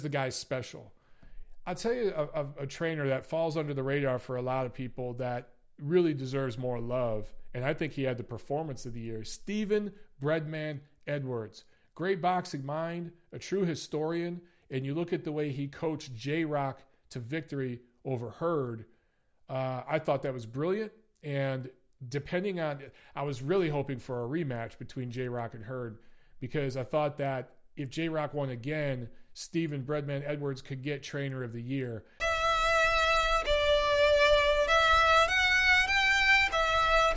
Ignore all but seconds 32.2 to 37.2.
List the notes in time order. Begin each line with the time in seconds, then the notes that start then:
32.20 E5
33.45 D5
34.67 E5
35.28 F#5
35.87 G5
36.52 E5